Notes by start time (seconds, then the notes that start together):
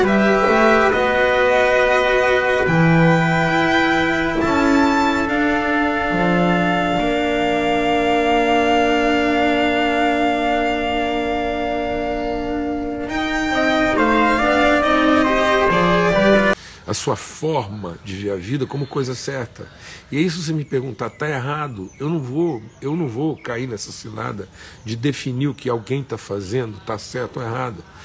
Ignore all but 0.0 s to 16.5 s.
0.00 G3 G4 B4
0.07 E5
0.47 A3
0.91 B3 F#4 D#5
2.67 E3 E4 G5
3.49 E4
4.40 C#4 A4 A5
5.27 D4 F5
6.11 F3
6.99 A#3 A#4
13.07 D#4 G5
13.50 C4 D#5
13.97 A3 C5 F5
14.38 B3 D4 D5
14.82 C4 D#4 D#5
15.23 G4 C5
15.69 F3 G#4 D5
16.12 G3 G4 B4
16.36 F4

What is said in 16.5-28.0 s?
a sua forma de ver a vida como coisa certa. E aí se você me perguntar, está errado, eu não vou, eu não vou cair nessa cilada de definir o que alguém está fazendo, está certo ou errado,